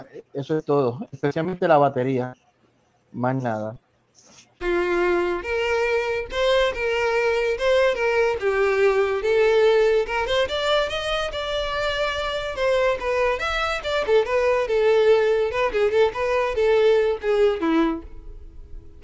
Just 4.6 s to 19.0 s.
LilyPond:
\new Staff \with { instrumentName = "violin" } { \time 4/4 \tempo 4 = 143 f'2 ais'2 | c''4 ais'2 c''4 | ais'4 g'2 a'4~ | a'4 ais'8 c''8 d''4 dis''4 |
d''2. c''4 | b'4 e''4 d''8 a'8 b'4 | a'2 b'8 gis'8 a'8 b'8~ | b'8 a'4. gis'4 e'4 | }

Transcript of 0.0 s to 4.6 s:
Eso es todo. Especialmente la batería. Más nada.